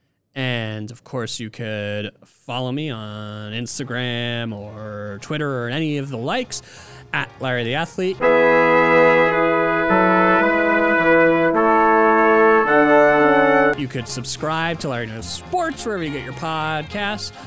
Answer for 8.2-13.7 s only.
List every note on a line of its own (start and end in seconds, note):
8.20 9.87 E3
8.20 9.30 B3
8.20 9.88 G#4
8.20 9.31 E5
9.31 12.65 E4
9.31 11.54 B4
9.89 10.40 F#3
9.89 10.42 A4
10.40 10.95 G#3
10.40 11.53 B4
10.97 11.52 E3
11.52 12.64 A3
11.52 13.73 A4
11.52 12.66 C#5
12.64 13.73 D3
12.64 13.17 D4
12.64 13.73 F#5
13.17 13.72 C#4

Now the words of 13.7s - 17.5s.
You could subscribe to Larry Knows Sports wherever you get your podcasts.